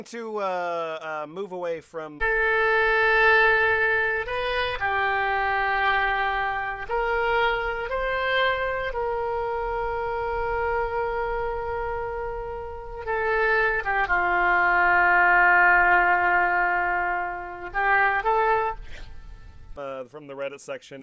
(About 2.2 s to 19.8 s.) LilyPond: \new Staff \with { instrumentName = "oboe" } { \time 4/4 \tempo 4 = 116 a'1 | b'4 g'2.~ | g'4 ais'2 c''4~ | c''4 ais'2.~ |
ais'1~ | ais'4 a'4. g'8 f'4~ | f'1~ | f'2 g'4 a'4 | }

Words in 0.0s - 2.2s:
to uh, uh, move away from